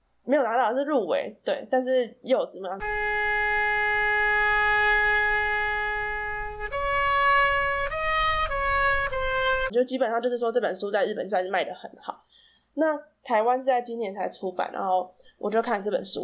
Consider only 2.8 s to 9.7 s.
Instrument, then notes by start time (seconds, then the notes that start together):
oboe
2.80 G#4
6.71 C#5
7.90 D#5
8.49 C#5
9.11 C5